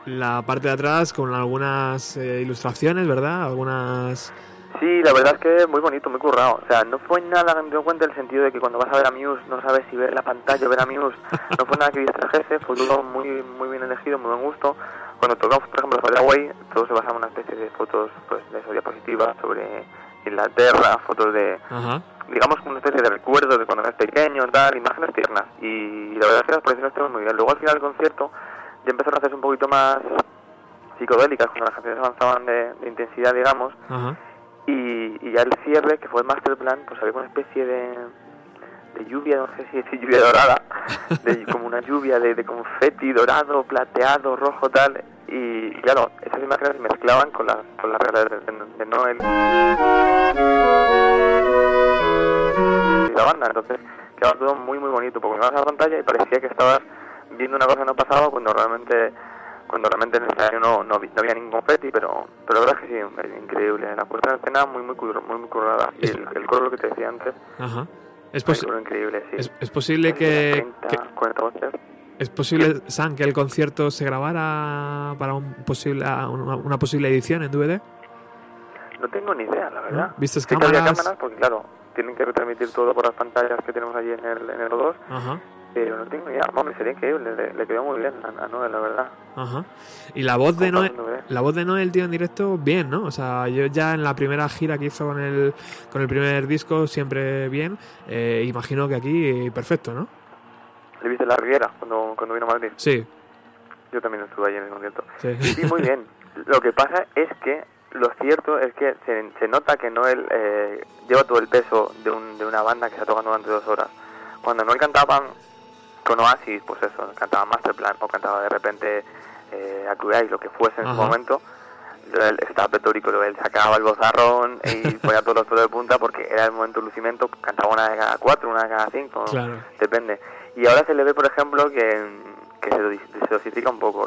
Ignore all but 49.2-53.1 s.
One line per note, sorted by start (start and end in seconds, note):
49.20 49.76 G#3
49.20 49.48 D#4
49.20 49.76 C5
49.20 49.77 G#5
49.48 49.75 F4
49.76 50.33 D#4
49.76 50.32 F#4
49.76 50.04 A#4
49.76 50.32 F#5
50.05 50.33 C5
50.32 50.60 C#4
50.32 50.88 G#4
50.32 51.42 C#5
50.32 50.88 F5
50.60 50.86 B3
50.86 51.41 A#3
50.86 51.98 F#4
50.86 51.16 F#5
51.17 51.44 E5
51.42 51.99 B3
51.42 52.53 B4
51.42 51.99 D#5
51.98 52.54 E3
51.98 52.53 G#4
51.98 53.08 C#5
52.53 53.08 F#3
52.53 52.80 F#4
52.53 53.08 A#4
52.83 53.08 E4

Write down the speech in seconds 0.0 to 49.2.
la parte de atrás con algunas eh, ilustraciones, ¿verdad? Algunas... Sí, la verdad es que muy bonito, muy currado. O sea, no fue nada que me dio cuenta en el sentido de que cuando vas a ver a Muse no sabes si ver la pantalla o ver a Muse. No fue nada que distrajese, fue todo muy muy bien elegido, muy buen gusto. Cuando tocamos, por ejemplo, Far Away, todo se basaba en una especie de fotos pues, de esas diapositivas sobre Inglaterra, fotos de, Ajá. digamos, una especie de recuerdo de cuando eras pequeño, tal, imágenes tiernas. Y la verdad es que las proyecciones estuvieron muy bien. Luego al final del concierto ya empezaron a hacerse un poquito más psicodélicas, cuando las canciones avanzaban de, de intensidad, digamos. Y, y ya el cierre, que fue el master plan, pues había una especie de, de lluvia, no sé si decir lluvia dorada, de, como una lluvia de, de confeti dorado, plateado, rojo, tal. Y, y claro, esas imágenes se mezclaban con las con las reglas de, de- Noel